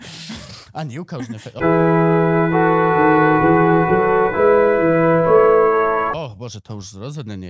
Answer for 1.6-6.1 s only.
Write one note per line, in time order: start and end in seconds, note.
1.60 2.94 E3
1.60 2.51 E4
1.60 2.51 G#4
1.60 5.23 B4
2.51 4.32 F#4
2.51 3.40 A4
2.94 3.40 D#3
3.40 3.85 E3
3.40 3.85 G#4
3.87 4.34 F#3
3.87 4.33 A4
4.32 4.78 G#3
4.32 6.14 E4
4.32 5.70 B4
4.78 5.24 E3
5.25 6.14 A3
5.25 6.14 C#5
5.70 6.14 A4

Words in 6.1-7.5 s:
Oh, bože, to už rozhodne nie.